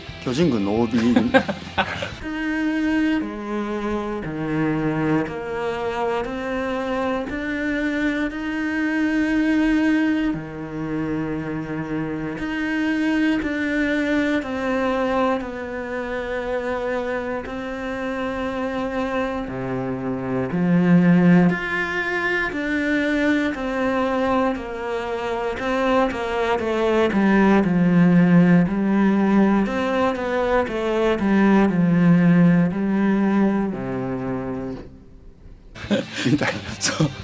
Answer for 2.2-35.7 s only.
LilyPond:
\new Staff \with { instrumentName = "cello" } { \time 4/4 \tempo 4 = 59 dis'4 gis4 dis4 ais4 | c'4 d'4 dis'2 | dis2 dis'4 d'4 | c'4 b2 c'4~ |
c'4 c4 f4 f'4 | d'4 c'4 ais4 c'8 ais8 | a8 g8 f4 g4 c'8 b8 | a8 g8 f4 g4 c4 | }